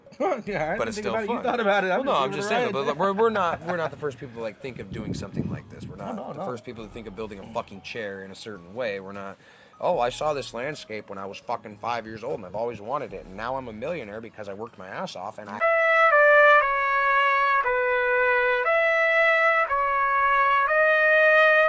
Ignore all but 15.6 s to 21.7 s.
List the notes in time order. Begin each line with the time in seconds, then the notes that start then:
15.60 E5
16.11 D5
16.60 C#5
17.64 B4
18.64 E5
19.68 C#5
20.67 D#5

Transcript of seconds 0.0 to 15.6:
yeah, I but it's still about it. fun. You thought about it. Well, no, I'm just saying. But we're, we're not we're not the first people to like think of doing something like this. We're not No, no, the no. first people to think of building a fucking chair in a certain way. We're not. Oh, I saw this landscape when I was fucking five years old, and I've always wanted it, and now I'm a millionaire because I worked my ass off, and I